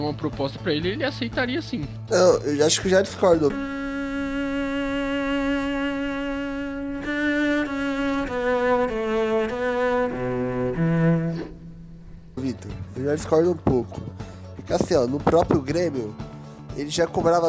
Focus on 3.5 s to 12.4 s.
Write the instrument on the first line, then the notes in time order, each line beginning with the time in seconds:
cello
3.50 C#4
7.04 D4
7.66 C#4
8.27 B3
8.88 A3
9.49 B3
10.12 B2
10.76 E3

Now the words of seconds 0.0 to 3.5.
uma proposta pra ele, ele aceitaria sim. Não, eu já- acho que eu já discordo,